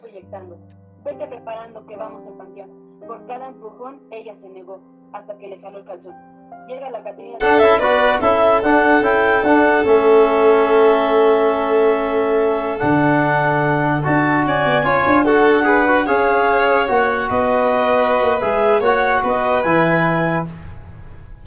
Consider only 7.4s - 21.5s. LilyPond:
<<
  \new Staff \with { instrumentName = "clarinet" } { \time 4/4 \tempo 4 = 147 fis''8 e''8 d''4 e''4 fis''4 | g''4 fis''4 e''2~ | e''1~ | e''4~ e''16 fis''2~ fis''8.~ |
fis''16 a''4 gis''2 fis''8.~ | fis''4~ fis''16 f''2 fis''8.~ | fis''16 dis''2~ dis''8. e''4 | fis''4 dis''4 gis''2 | }
  \new Staff \with { instrumentName = "violin" } { \time 4/4 a'4 b'4 a'2~ | a'1~ | a'1~ | a'1~ |
a'4~ a'16 d''4 cis''4 a'8.~ | a'16 b'4 cis''2~ cis''8.~ | cis''16 b'2.~ b'8. | cis''4 b'2. | }
  \new Staff \with { instrumentName = "trombone" } { \time 4/4 d'8 e'8 fis'4 e'4 d'4 | e'4 d'4 cis'2~ | cis'1~ | cis'4~ cis'16 d'2~ d'8.~ |
d'16 fis'2 f'4 fis'8.~ | fis'16 gis'8 fis'8 gis'2 fis'8.~ | fis'2. gis'4 | fis'2 e'2 | }
  \new Staff \with { instrumentName = "tuba" } { \time 4/4 d'8 cis'8 b4 cis'4 d'4 | cis'4 d'4 a2~ | a1~ | a4~ a16 d2~ d8.~ |
d16 d'4 cis'8 b8 cis'8 d'4~ d'16~ | d'4~ d'16 cis'2 ais8.~ | ais16 b2~ b16 ais8 gis4 | ais4 b4 e2 | }
>>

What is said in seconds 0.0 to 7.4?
proyectando. Vete preparando que vamos al panteón. Por cada empujón, ella se negó, hasta que le jaló el calzón. Llega la Caterina